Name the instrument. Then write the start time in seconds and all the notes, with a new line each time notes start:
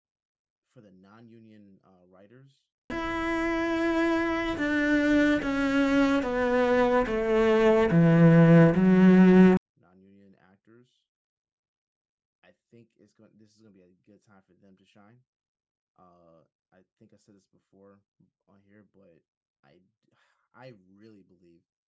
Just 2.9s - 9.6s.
cello
2.90 E4
4.57 D4
5.42 C#4
6.22 B3
7.06 A3
7.91 E3
8.75 F#3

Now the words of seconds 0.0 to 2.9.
for the non-union uh writers